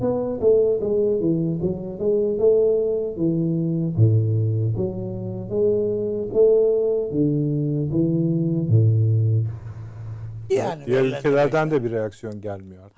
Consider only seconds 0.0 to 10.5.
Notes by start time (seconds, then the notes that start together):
0.00 B3
0.40 A3
0.80 G#3
1.19 E3
1.61 F#3
1.98 G#3
2.38 A3
3.17 E3
3.96 A2
4.76 F#3
5.49 G#3
6.32 A3
7.11 D3
7.91 E3
8.68 A2